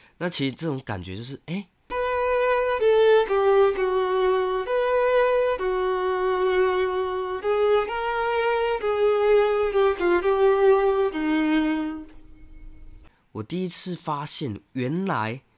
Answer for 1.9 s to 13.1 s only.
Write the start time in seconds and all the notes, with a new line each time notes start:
1.90 B4
2.80 A4
3.28 G4
3.77 F#4
4.66 B4
5.58 F#4
7.41 G#4
7.87 A#4
8.80 G#4
9.73 G4
9.99 F4
10.22 G4
11.11 D#4